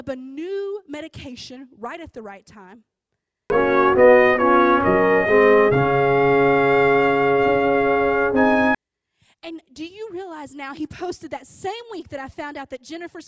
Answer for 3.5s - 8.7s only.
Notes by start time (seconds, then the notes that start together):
3.50 A#3 C#4 F#4 C#5
3.95 B3 D#5
4.37 C#4 F4 C#5
4.82 F#3 A#4 D#5
5.26 G#3 C4 G#4
5.71 C#3 C#4 F5
7.45 C#4
8.32 C4 D#4 G#5